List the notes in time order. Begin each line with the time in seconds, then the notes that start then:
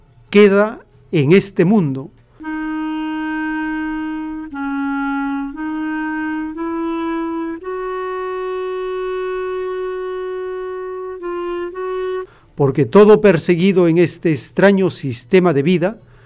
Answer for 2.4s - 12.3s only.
2.40 D#4
4.51 C#4
5.53 D#4
6.54 E4
7.61 F#4
11.19 F4
11.72 F#4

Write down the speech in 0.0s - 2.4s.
queda en este mundo,